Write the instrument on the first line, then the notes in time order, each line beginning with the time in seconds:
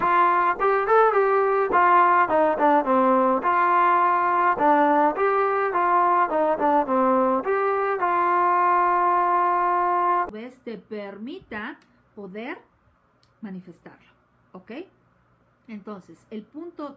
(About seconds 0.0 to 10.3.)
trombone
0.00 F4
0.59 G4
0.87 A4
1.12 G4
1.72 F4
2.29 D#4
2.58 D4
2.84 C4
3.42 F4
4.58 D4
5.16 G4
5.73 F4
6.29 D#4
6.58 D4
6.86 C4
7.44 G4
7.99 F4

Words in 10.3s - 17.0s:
vez te permita poder manifestarlo. ¿Ok? Entonces, el punto